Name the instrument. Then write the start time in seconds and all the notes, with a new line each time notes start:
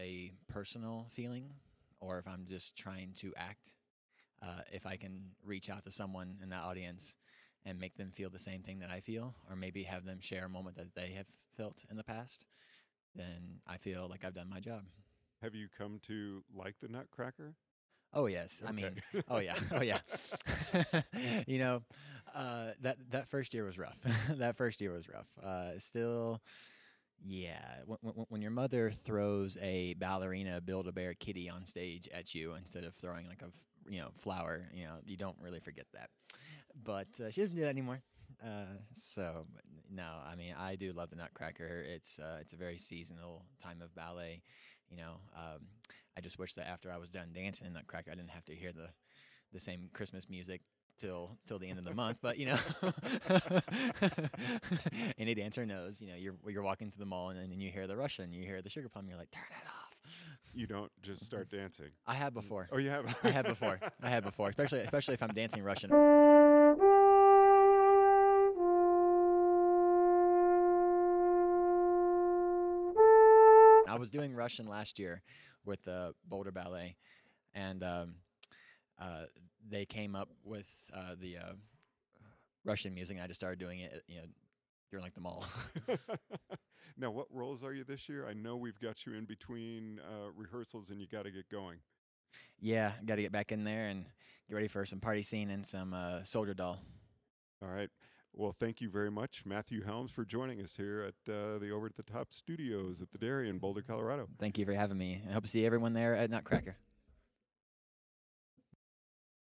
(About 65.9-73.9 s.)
horn
65.90 D4
66.78 G4
68.55 F4
72.95 A4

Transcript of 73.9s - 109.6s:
I was doing Russian last year with the Boulder Ballet, and um, uh, they came up with uh, the uh, Russian music. And I just started doing it, you know, during like the mall. now, what roles are you this year? I know we've got you in between uh, rehearsals, and you got to get going. yeah, got to get back in there and get ready for some party scene and some uh, Soldier Doll. All right. Well, thank you very much, Matthew Helms, for joining us here at uh, the Over at the Top studios at the Dairy in Boulder, Colorado. Thank you for having me. I hope to see everyone there at Nutcracker.